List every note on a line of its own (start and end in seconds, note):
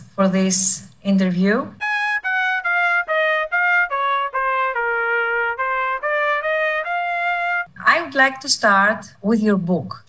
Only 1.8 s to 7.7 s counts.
1.80 2.22 G#5
2.23 2.63 F#5
2.63 3.05 F5
3.07 3.49 D#5
3.51 3.89 F5
3.89 4.31 C#5
4.33 4.74 C5
4.74 5.57 A#4
5.57 5.99 C5
6.02 6.42 D5
6.42 6.83 D#5
6.84 7.66 F5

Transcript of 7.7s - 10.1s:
I would like to start with your book.